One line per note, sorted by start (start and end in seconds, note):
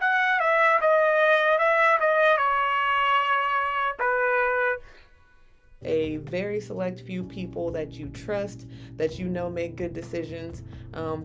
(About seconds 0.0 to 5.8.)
0.00 0.39 F#5
0.39 0.79 E5
0.80 1.58 D#5
1.58 1.98 E5
2.00 2.37 D#5
2.37 3.97 C#5
3.99 4.79 B4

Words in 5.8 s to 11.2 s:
A very select few people that you trust, that you know make good decisions um,